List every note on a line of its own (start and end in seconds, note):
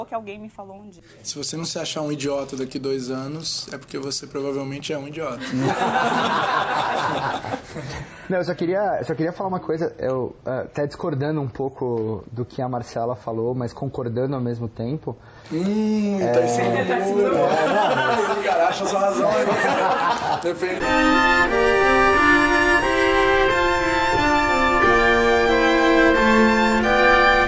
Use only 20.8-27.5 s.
20.80 21.48 C4
20.80 21.48 D#5
20.80 21.47 A5
20.86 21.14 D#4
21.14 21.47 F4
21.48 21.81 A#3
21.48 22.14 G4
21.48 22.82 D5
21.48 23.49 A#5
21.81 22.13 C4
22.13 22.80 D4
22.13 22.81 F4
22.81 23.49 E4
22.81 23.48 G4
22.81 24.15 C5
23.49 25.47 F4
23.49 23.80 F4
23.49 24.80 A5
23.80 24.13 E4
24.16 24.48 D4
24.16 25.49 D5
24.48 24.81 C4
24.80 26.16 A#3
24.80 26.14 G5
25.47 26.14 E4
25.47 26.82 C5
26.14 26.82 A3
26.14 27.48 F4
26.14 26.81 A5
26.82 27.48 B3
26.82 27.48 D5
26.82 27.48 G5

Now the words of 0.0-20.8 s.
que alguém me falou um dia. Se você não se achar um idiota daqui dois anos, é porque você provavelmente é um idiota. Não, eu só queria, eu só queria falar uma coisa, eu eh, até discordando um pouco do que a Marcela falou, mas concordando ao mesmo tempo. Hum, tá em cima do muro. É, cara, acha sua razão. Defende